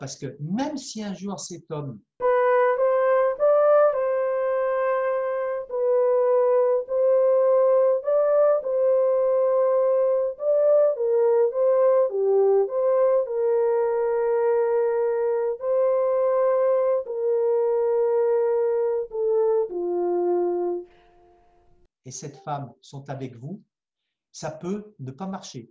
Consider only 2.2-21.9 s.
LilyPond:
\new Staff \with { instrumentName = "horn" } { \time 4/4 \tempo 4 = 103 b'4 c''4 d''4 c''4~ | c''2 b'2 | c''2 d''4 c''4~ | c''2 d''4 ais'4 |
c''4 g'4 c''4 ais'4~ | ais'2. c''4~ | c''4. ais'2~ ais'8~ | ais'4 a'4 f'2 | }